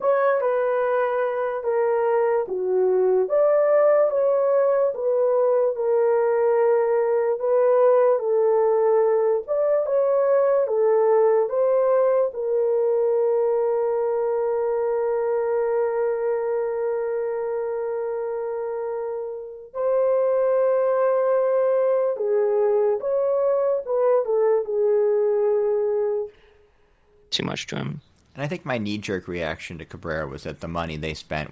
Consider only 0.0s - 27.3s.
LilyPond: \new Staff \with { instrumentName = "horn" } { \time 4/4 \tempo 4 = 73 cis''8 b'4. ais'4 fis'4 | d''4 cis''4 b'4 ais'4~ | ais'4 b'4 a'4. d''8 | cis''4 a'4 c''4 ais'4~ |
ais'1~ | ais'1 | c''2. gis'4 | cis''4 b'8 a'8 gis'2 | }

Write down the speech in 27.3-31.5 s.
too much to him. And I think my knee jerk reaction to Cabrera was that the money they spent